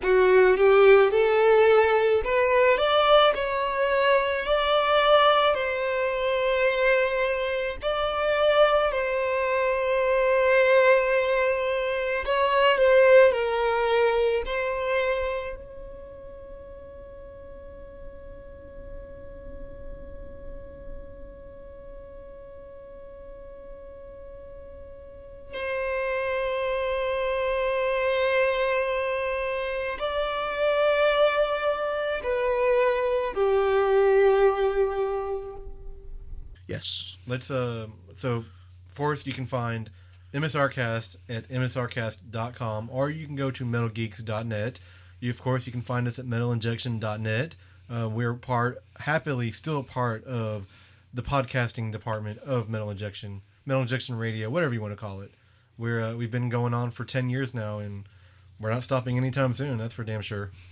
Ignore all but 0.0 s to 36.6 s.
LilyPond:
\new Staff \with { instrumentName = "violin" } { \time 4/4 \tempo 4 = 54 fis'8 g'8 a'4 b'8 d''8 cis''4 | d''4 c''2 d''4 | c''2. cis''8 c''8 | ais'4 c''4 cis''2~ |
cis''1~ | cis''2. c''4~ | c''2. d''4~ | d''4 b'4 g'2 | }